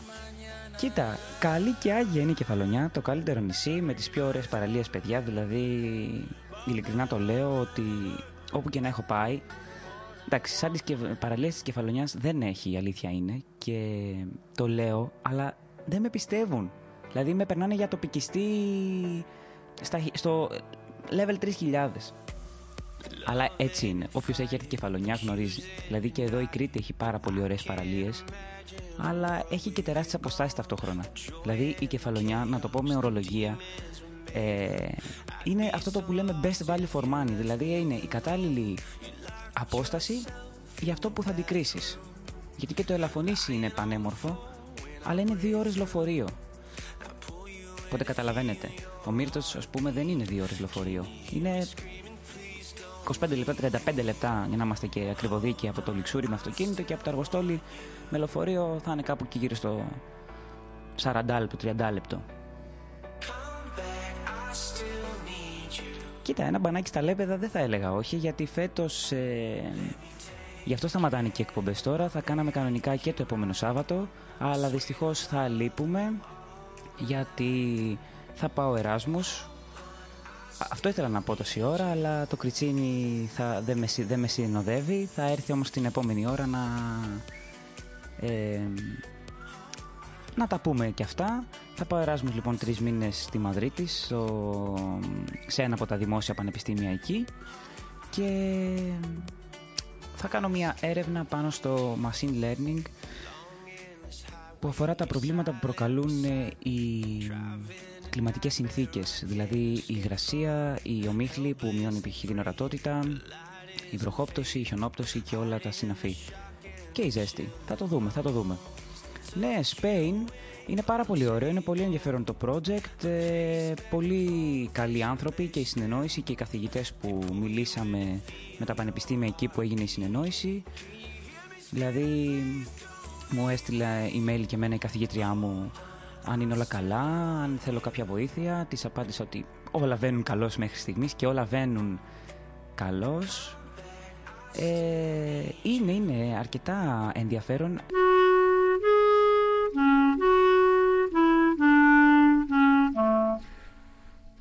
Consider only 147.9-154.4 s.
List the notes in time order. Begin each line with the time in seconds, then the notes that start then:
147.90 F#4
148.80 G#4
149.71 C#4
150.17 F#4
151.11 E4
151.56 D4
152.46 C#4
152.92 A3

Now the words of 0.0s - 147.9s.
Κοίτα, καλή και άγια είναι η Κεφαλονιά, το καλύτερο νησί με τις πιο ωραίες παραλίες παιδιά, δηλαδή ειλικρινά το λέω ότι όπου και να έχω πάει, εντάξει, σαν τις κεφ- παραλίες της Κεφαλονιάς δεν έχει, η αλήθεια είναι και το λέω, αλλά δεν με πιστεύουν. Δηλαδή με περνάνε για τοπικιστή στα, χι- στο level 3000. Αλλά έτσι είναι. Όποιος έχει έρθει κεφαλονιά γνωρίζει. Δηλαδή και εδώ η Κρήτη έχει πάρα πολύ ωραίες παραλίες, αλλά έχει και τεράστιες αποστάσεις ταυτόχρονα. Δηλαδή η κεφαλονιά, να το πω με ορολογία, ε, είναι αυτό το που λέμε best value for money. Δηλαδή είναι η κατάλληλη απόσταση για αυτό που θα αντικρίσεις. Γιατί και το ελαφωνήσει είναι πανέμορφο, αλλά είναι δύο ώρες λεωφορείο. Οπότε καταλαβαίνετε, ο Μύρτος ας πούμε δεν είναι δύο ώρες λεωφορείο. Είναι 25 λεπτά, 35 λεπτά για να είμαστε και ακριβοδίκοι από το Λιξούρι με αυτοκίνητο και από το Αργοστόλι με λεωφορείο θα είναι κάπου εκεί γύρω στο 40 λεπτό, 30 λεπτό. Κοίτα, ένα μπανάκι στα λέπεδα δεν θα έλεγα όχι, γιατί φέτος ε, γι' αυτό σταματάνε και οι εκπομπές τώρα. Θα κάναμε κανονικά και το επόμενο Σάββατο, αλλά δυστυχώς θα λείπουμε γιατί θα πάω Εράσμους. Α, Αυτό ήθελα να πω τόση ώρα, αλλά το κριτσίνι θα, δεν, με, συ- δεν με συνοδεύει. Θα έρθει όμως την επόμενη ώρα να, ε, να τα πούμε και αυτά. Θα πάω Εράσμους λοιπόν τρεις μήνες στη Μαδρίτη, στο, σε ένα από τα δημόσια πανεπιστήμια εκεί και θα κάνω μια έρευνα πάνω στο machine learning που αφορά τα προβλήματα που προκαλούν ε, οι κλιματικές συνθήκες, δηλαδή η υγρασία, η ομίχλη που μειώνει π.χ. την ορατότητα, η βροχόπτωση, η χιονόπτωση και όλα τα συναφή. Και η ζέστη. Θα το δούμε, θα το δούμε. Ναι, Spain είναι πάρα πολύ ωραίο, είναι πολύ ενδιαφέρον το project, ε, πολύ καλοί άνθρωποι και η συνεννόηση και οι καθηγητές που μιλήσαμε με τα πανεπιστήμια εκεί που έγινε η συνεννόηση. Δηλαδή μου έστειλε email και εμένα η καθηγήτριά μου αν είναι όλα καλά, αν θέλω κάποια βοήθεια. Της απάντησα ότι όλα βαίνουν καλώς μέχρι στιγμής και όλα βαίνουν καλώς. Ε, είναι, είναι αρκετά ενδιαφέρον.